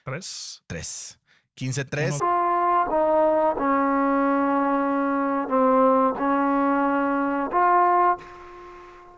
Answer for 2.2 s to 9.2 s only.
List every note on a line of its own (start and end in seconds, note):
2.20 2.86 F4
2.90 3.55 D#4
3.58 5.48 C#4
5.48 6.14 C4
6.18 7.50 C#4
7.52 8.18 F4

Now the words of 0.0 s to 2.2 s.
¿Tres? 3. 1, 15-3.